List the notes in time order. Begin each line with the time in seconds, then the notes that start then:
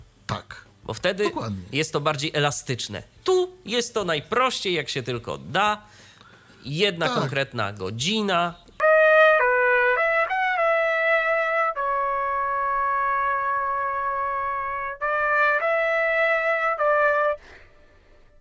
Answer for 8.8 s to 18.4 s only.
8.80 D#5
9.39 B4
9.96 E5
10.29 F#5
10.57 E5
11.75 C#5
15.00 D5
15.60 E5
16.78 D5